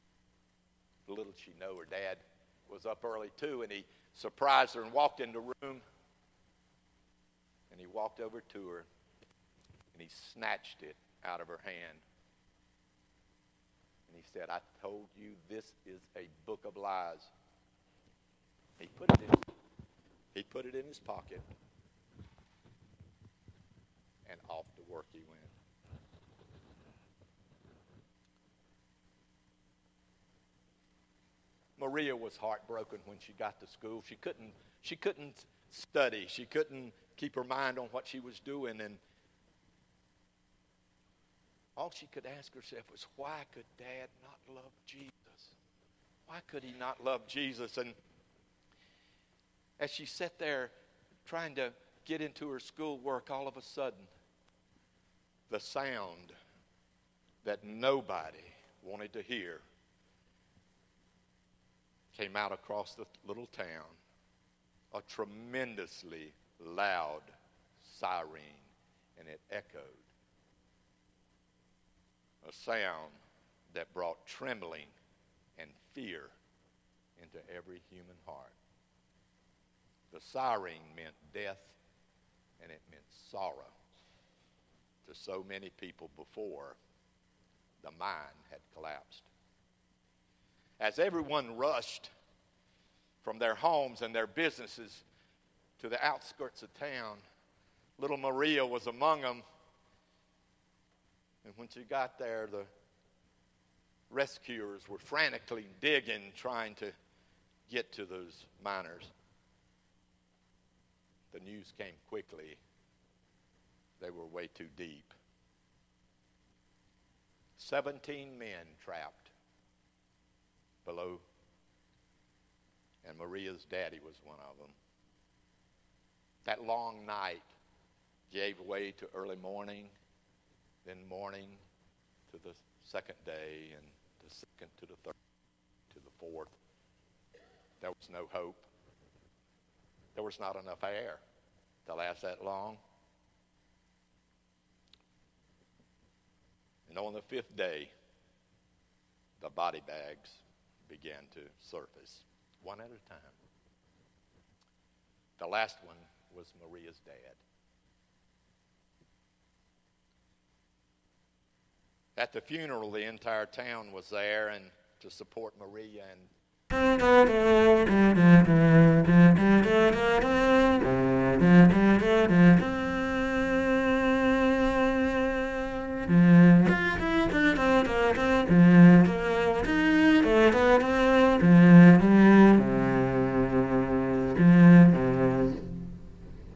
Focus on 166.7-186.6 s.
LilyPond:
\new Staff \with { instrumentName = "cello" } { \time 4/4 \tempo 4 = 102 c'8 b8 a4 g8 f8 e4 | f8 g8 a8 ais8 c'4 c4 | f8 g8 a8 f8 c'2~ | c'1 |
f4 f'8 e'8 d'8 c'8 ais8 c'8 | f4 ais4 dis'4 a8 b8 | c'4 f4 g4 c4~ | c2 f4 c4 | }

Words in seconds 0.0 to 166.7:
little she know her dad was up early too, and he surprised her and walked in the room. And he walked over to her and he snatched it out of her hand. And he said, I told you this is a book of lies. He put it in, he put it in his pocket. And off to work he went. Maria was heartbroken when she got to school. She couldn't, she couldn't study. She couldn't keep her mind on what she was doing. And all she could ask herself was, why could Dad not love Jesus? Why could he not love Jesus? And as she sat there trying to get into her schoolwork, all of a sudden, the sound that nobody wanted to hear came out across the little town a tremendously loud siren. and it echoed. A sound that brought trembling and fear into every human heart. The siren meant death and it meant sorrow to so many people before the mine had collapsed. As everyone rushed from their homes and their businesses to the outskirts of town, little Maria was among them. And when she got there, the rescuers were frantically digging, trying to get to those miners. The news came quickly. They were way too deep. 17 men trapped below, and Maria's daddy was one of them. That long night gave way to early morning, then morning to the second day, and the second to the third to the fourth. There was no hope. There was not enough air to last that long. And on the fifth day, the body bags began to surface, one at a time. The last one was Maria's dad. At the funeral, the entire town was there and to support Maria and